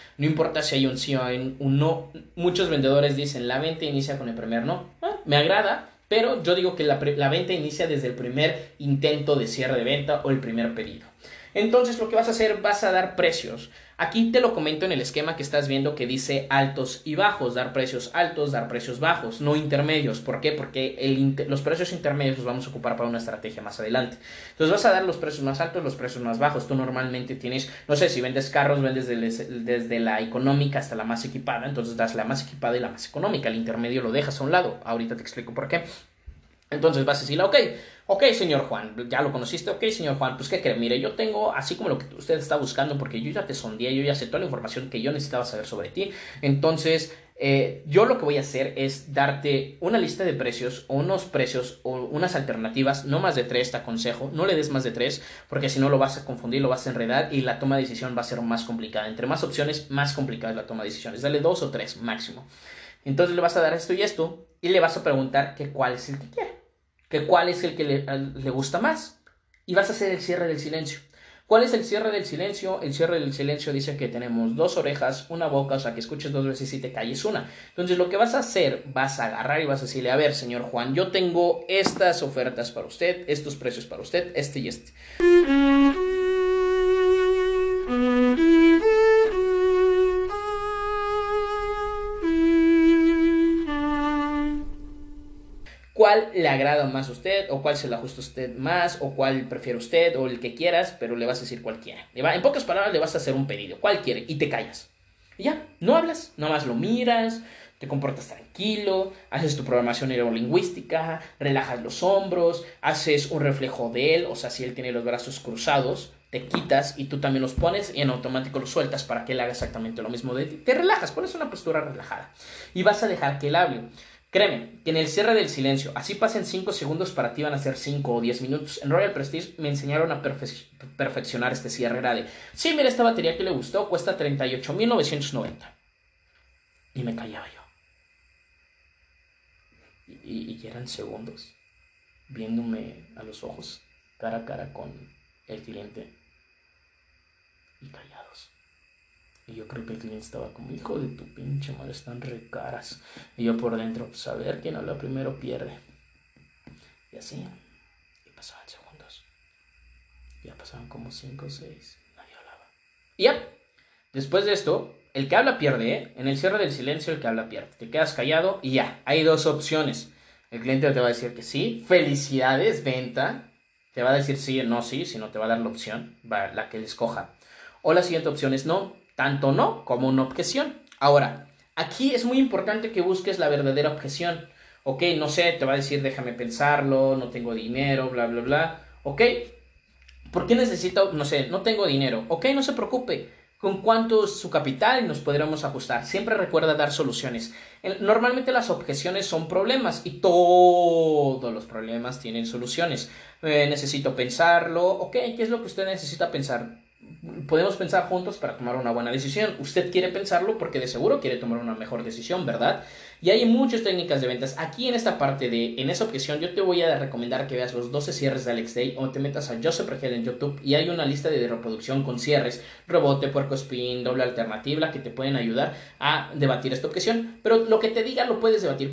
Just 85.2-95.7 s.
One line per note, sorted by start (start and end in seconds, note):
85.20 85.44 F4
85.44 85.92 C#4
85.93 87.87 F#4
87.87 88.36 B3
88.37 88.80 E4
88.80 89.29 A4
89.32 90.28 F#4
90.29 92.22 G#4
92.22 93.66 E4
93.66 94.62 D4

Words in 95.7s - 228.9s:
¿Cuál le agrada más a usted? ¿O cuál se le ajusta a usted más? ¿O cuál prefiere usted? ¿O el que quieras? Pero le vas a decir cualquiera. En pocas palabras le vas a hacer un pedido. ¿Cuál quiere? Y te callas. Y ya, no hablas, nomás lo miras, te comportas tranquilo, haces tu programación neurolingüística, relajas los hombros, haces un reflejo de él, o sea, si él tiene los brazos cruzados, te quitas y tú también los pones y en automático los sueltas para que él haga exactamente lo mismo de ti. Te relajas, pones una postura relajada y vas a dejar que él hable. Créeme, que en el cierre del silencio, así pasen 5 segundos, para ti van a ser 5 o 10 minutos. En Royal Prestige me enseñaron a perfeccionar este cierre. Era de, sí, mira, esta batería que le gustó cuesta 38.990. Y me callaba yo. Y, y, eran segundos, viéndome a los ojos, cara a cara con el cliente. Y callados. Y yo creo que el cliente estaba como, hijo de tu pinche madre, están re caras. Y yo por dentro, pues a ver quién habla primero pierde. Y así, y pasaban segundos. Ya pasaban como 5 o 6, nadie hablaba. Y ya, después de esto, el que habla pierde, ¿eh? En el cierre del silencio, el que habla pierde. Te quedas callado y ya, hay dos opciones. El cliente te va a decir que sí, felicidades, venta. Te va a decir sí o no sí, si no te va a dar la opción, la que él escoja. O la siguiente opción es no, tanto no como una objeción. Ahora, aquí es muy importante que busques la verdadera objeción. Ok, no sé, te va a decir déjame pensarlo, no tengo dinero, bla, bla, bla. Ok, ¿por qué necesito, no sé, no tengo dinero? Ok, no se preocupe. ¿Con cuánto es su capital? Nos podremos ajustar. Siempre recuerda dar soluciones. Normalmente las objeciones son problemas y todos los problemas tienen soluciones. Eh, necesito pensarlo. Ok, ¿qué es lo que usted necesita pensar? Podemos pensar juntos para tomar una buena decisión. Usted quiere pensarlo porque de seguro quiere tomar una mejor decisión, ¿verdad? Y hay muchas técnicas de ventas. Aquí en esta parte de, en esa objeción, yo te voy a recomendar que veas los 12 cierres de Alex Day o te metas a Joseph Regel en YouTube y hay una lista de reproducción con cierres, rebote, puerco spin, doble alternativa que te pueden ayudar a debatir esta objeción. Pero lo que te diga lo puedes debatir.